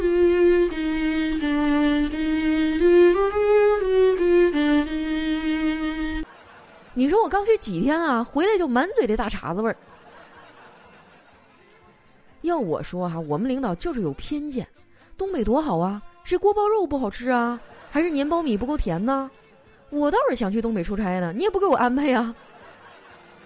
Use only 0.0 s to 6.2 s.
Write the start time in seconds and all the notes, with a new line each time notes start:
0.00 F4
0.71 D#4
1.40 D4
2.12 D#4
2.80 F4
3.14 G4
3.31 G#4
3.80 F#4
4.18 F4
4.52 D4
4.85 D#4